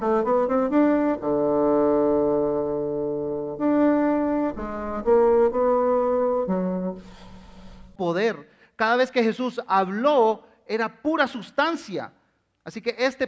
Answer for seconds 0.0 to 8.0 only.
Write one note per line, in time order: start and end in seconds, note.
0.00 0.24 A3
0.24 0.48 B3
0.48 0.69 C4
0.69 1.17 D4
1.20 3.57 D3
3.57 4.53 D4
4.56 5.04 G#3
5.04 5.51 A#3
5.51 6.46 B3
6.46 6.94 F#3